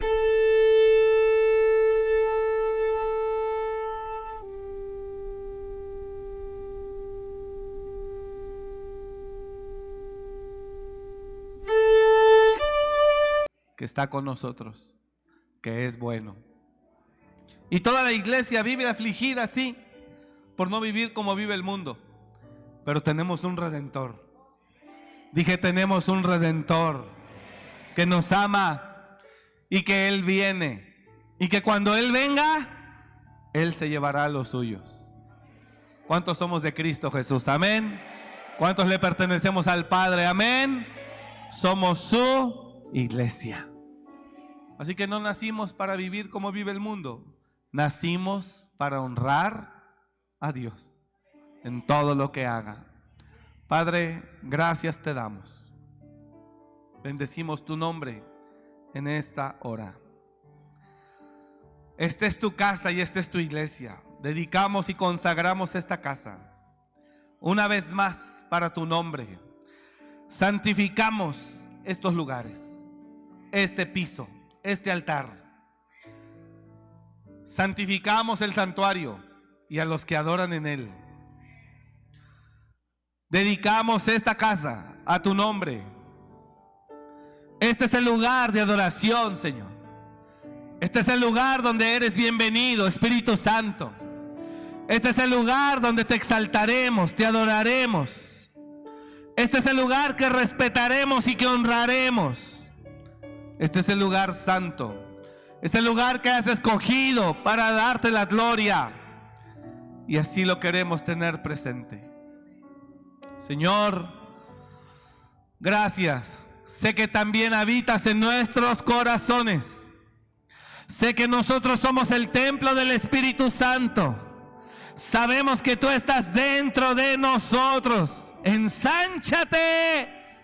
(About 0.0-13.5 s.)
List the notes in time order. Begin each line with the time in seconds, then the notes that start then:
0.01 A4
4.40 G4
11.68 A4
12.59 D5